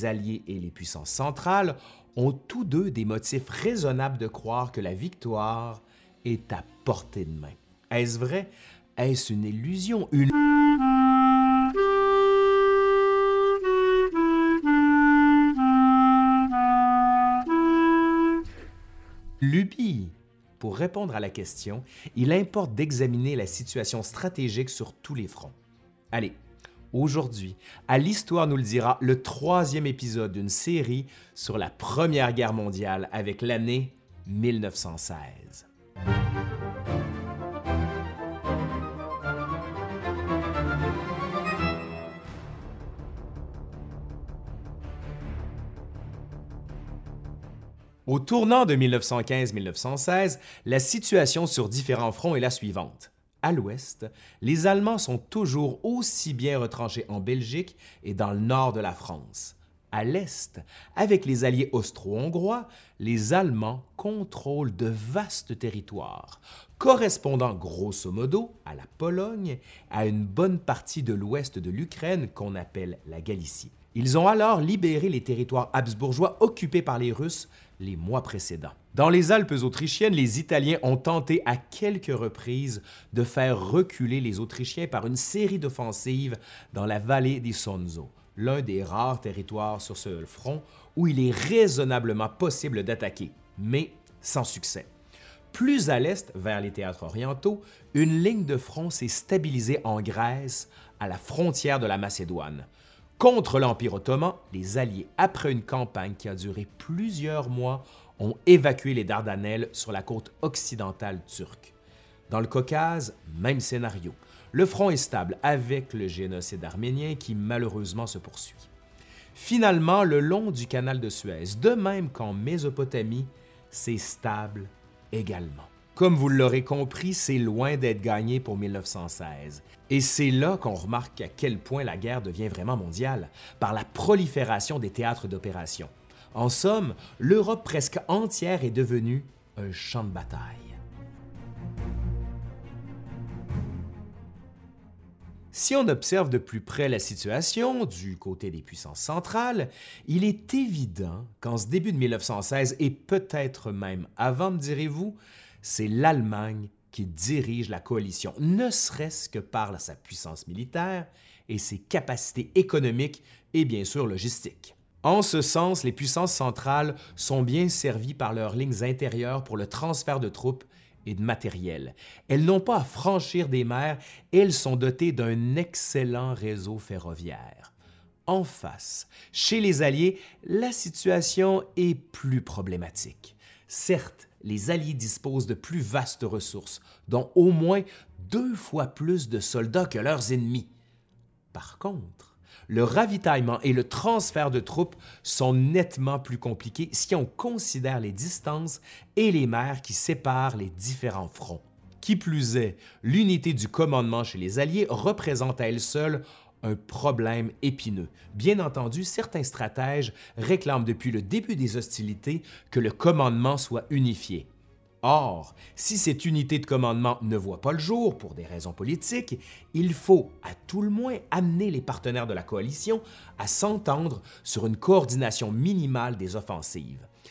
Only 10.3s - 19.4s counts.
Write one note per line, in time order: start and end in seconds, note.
10.30 10.77 D4
10.77 11.72 C4
11.73 13.60 G4
13.60 14.08 F#4
14.11 14.59 E4
14.62 15.54 D4
15.54 16.48 C4
16.48 17.43 B3
17.46 18.41 E4